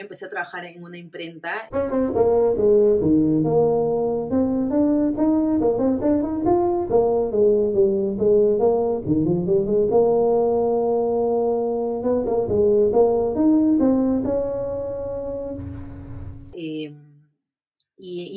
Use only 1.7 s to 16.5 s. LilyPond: \new Staff \with { instrumentName = "tuba" } { \time 4/4 \tempo 4 = 139 cis'8 c'8 ais4 gis4 dis4 | ais2 c'4 d'4 | dis'4 ais8 c'8 d'8 dis'8 f'4 | ais4 gis4 g4 gis4 |
ais4 dis8 f8 g8 gis8 ais4~ | ais1 | b8 ais8 gis4 ais4 dis'4 | c'4 cis'2. | }